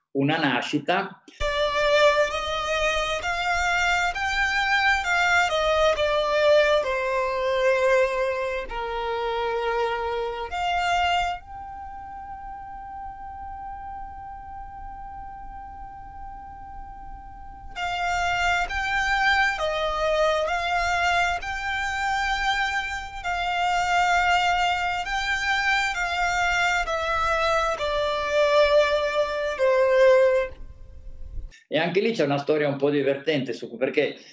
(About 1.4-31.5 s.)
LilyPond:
\new Staff \with { instrumentName = "violin" } { \time 4/4 \tempo 4 = 66 d''4 dis''4 f''4 g''4 | f''8 dis''8 d''4 c''2 | ais'2 f''4 g''4~ | g''1~ |
g''2 f''4 g''4 | dis''4 f''4 g''2 | f''2 g''4 f''4 | e''4 d''2 c''4 | }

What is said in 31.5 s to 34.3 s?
e anche lì c'è una storia un po' divertente su, perché